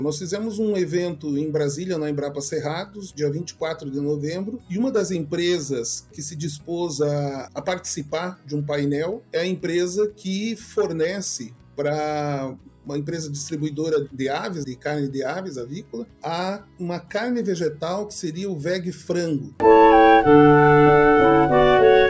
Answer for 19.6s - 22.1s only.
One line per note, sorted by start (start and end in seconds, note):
19.60 20.22 A3
19.60 20.22 E4
19.60 20.23 C#5
19.60 19.91 A5
19.91 20.21 G5
20.21 20.85 D3
20.21 21.16 D4
20.21 21.48 A4
20.21 22.09 F#5
20.85 21.17 D4
21.18 21.49 C#4
21.18 21.48 E4
21.48 21.78 B3
21.48 22.09 F#4
21.48 21.80 D5
21.78 22.09 A3
21.78 22.09 C#5